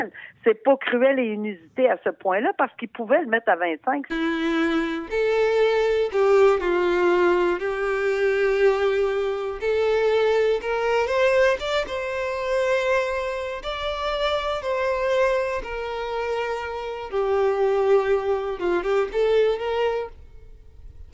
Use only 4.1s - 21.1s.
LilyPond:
\new Staff \with { instrumentName = "violin" } { \time 4/4 \tempo 4 = 120 e'2 a'2 | g'4 f'2 g'4~ | g'2. a'4~ | a'4 ais'4 c''4 d''8 c''8~ |
c''2. d''4~ | d''4 c''2 ais'4~ | ais'2 g'2~ | g'4 f'8 g'8 a'4 ais'4 | }